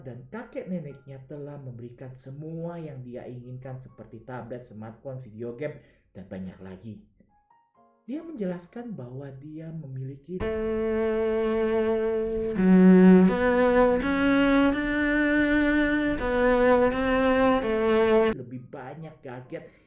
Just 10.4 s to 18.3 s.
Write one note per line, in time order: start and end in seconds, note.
10.40 12.56 A3
12.57 13.28 F#3
13.28 14.00 B3
14.02 14.73 C#4
14.73 16.17 D4
16.19 16.92 B3
16.92 17.62 C4
17.62 18.33 A3